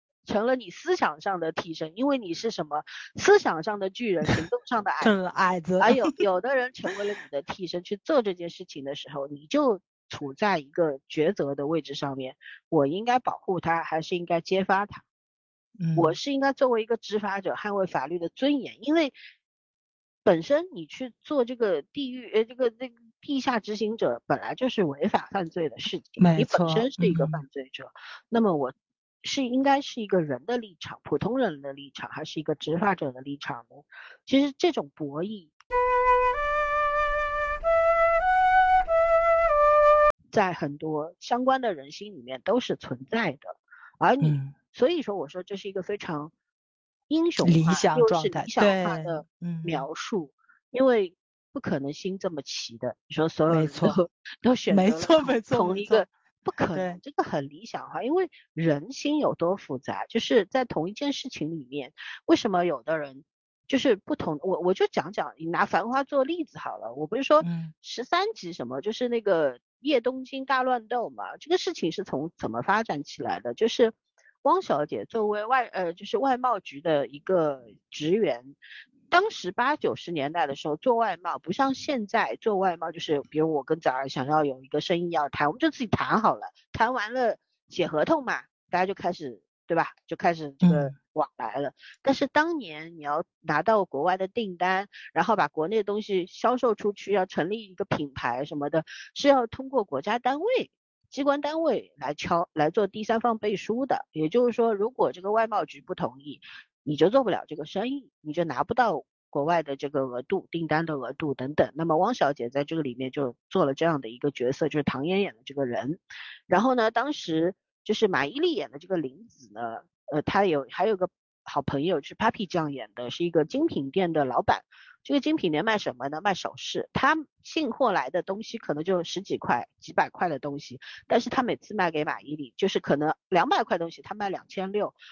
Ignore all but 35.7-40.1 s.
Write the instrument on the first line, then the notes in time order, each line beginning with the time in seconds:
flute
35.70 B4
36.33 D5
37.62 E5
38.19 F#5
38.87 E5
39.48 D5